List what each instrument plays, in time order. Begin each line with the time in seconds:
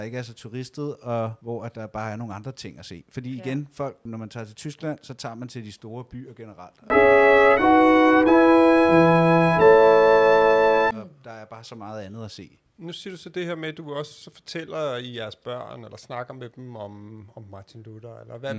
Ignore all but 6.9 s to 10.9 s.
6.90 tuba C#4, trombone G#4, horn C#5, trumpet E5
7.57 tuba D#4, trombone F#4, horn B4, trumpet F#5
8.25 tuba E4, trombone E4, trumpet G#5
8.88 tuba E3
9.58 tuba A3, horn C#5, trumpet A5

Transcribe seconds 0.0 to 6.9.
ikke er så turistet, og hvor at der bare er nogle andre ting at se. Fordi Ja. igen, folk, når man tager til Tyskland, så tager man til de store byer generelt,